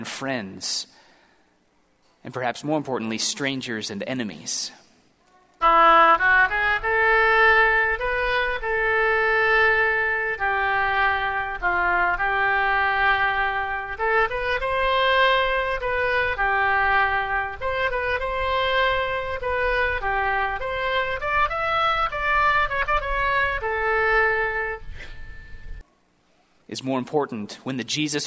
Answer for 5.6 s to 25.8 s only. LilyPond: \new Staff \with { instrumentName = "oboe" } { \time 4/4 \tempo 4 = 100 e'4 fis'8 gis'8 a'2 | b'4 a'2. | g'2 f'4 g'4~ | g'2 a'8 b'8 c''4~ |
c''4 b'4 g'2 | c''8 b'8 c''2 b'4 | g'4 c''4 d''8 e''4 d''8~ | d''8 cis''16 d''16 cis''4 a'2 | }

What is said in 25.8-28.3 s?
is more important when the Jesus